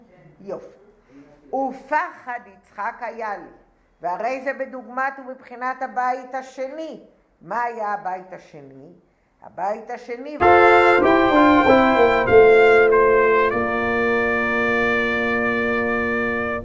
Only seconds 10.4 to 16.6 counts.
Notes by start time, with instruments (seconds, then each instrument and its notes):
10.40 tuba F4, trombone A4, horn C5, trumpet F5
11.01 tuba E4, trombone G4, trumpet G5
11.30 tuba D4, trombone F4
11.66 tuba C4, trombone E4
11.96 tuba A#3
12.26 tuba A3, trombone F4, trumpet F5
12.91 trumpet C5
13.50 tuba A#3, horn A#4, trumpet D5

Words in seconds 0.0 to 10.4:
יופי. ופחד יצחק היה לי, והרי זה בדוגמת ובבחינת הבית השני. מה היה הבית השני? הבית השני,